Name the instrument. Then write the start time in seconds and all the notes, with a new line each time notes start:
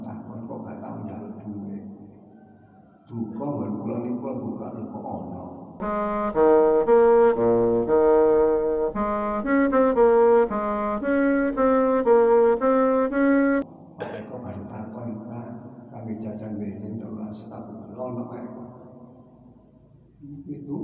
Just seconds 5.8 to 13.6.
bassoon
5.80 G#3
6.33 D#3
6.85 A#3
7.34 A#2
7.86 D#3
8.94 G#3
9.43 C#4
9.71 C4
9.94 A#3
10.49 G#3
11.00 C#4
11.56 C4
12.04 A#3
12.60 C4
13.10 C#4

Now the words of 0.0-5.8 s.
takon kok gak tahu jalur duit duka buat kula niku buka luka ono?